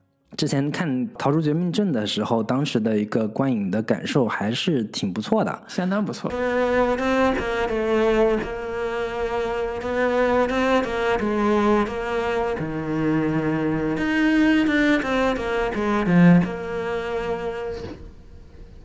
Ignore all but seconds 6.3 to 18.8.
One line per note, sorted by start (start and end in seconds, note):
6.30 6.98 B3
6.98 7.33 C4
7.38 7.68 A#3
7.68 8.38 A3
8.43 9.81 A#3
9.81 10.49 B3
10.49 10.84 C4
10.84 11.19 A#3
11.19 11.87 G#3
11.87 12.56 A#3
12.59 13.97 D#3
13.97 14.66 D#4
14.66 15.01 D4
15.02 15.36 C4
15.36 15.71 A#3
15.74 16.06 G#3
16.06 16.41 F3
16.44 17.83 A#3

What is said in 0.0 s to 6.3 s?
之前看《逃出绝命镇》的时候，当时的一个观影的感受还是挺不错的，相当不错。